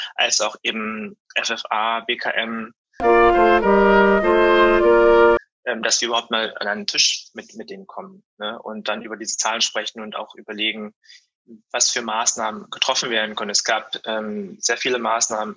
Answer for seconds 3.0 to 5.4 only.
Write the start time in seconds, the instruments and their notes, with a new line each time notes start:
3.00 bassoon A#3, clarinet F4, oboe D5, flute F5
3.33 bassoon A3, oboe C5
3.61 bassoon G3, clarinet G4, oboe A#4, flute D#5
4.21 bassoon A3, clarinet F4, oboe C5
4.79 bassoon A#3, oboe A#4, flute D5